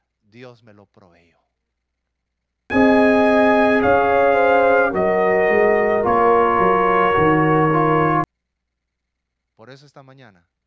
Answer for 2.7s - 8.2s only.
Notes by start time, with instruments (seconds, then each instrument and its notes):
2.70 tuba C4, trombone G#4, horn D#5, trumpet G#5
3.82 tuba C#4, horn C#5, trumpet F5
4.33 horn C5
4.90 tuba F#3, trombone F#4, horn A#4, trumpet D#5
5.48 tuba G#3
6.02 tuba A#3, trombone F4, trumpet C#5
6.58 tuba F#3
7.13 tuba D#3, trombone F#4
7.72 trombone F4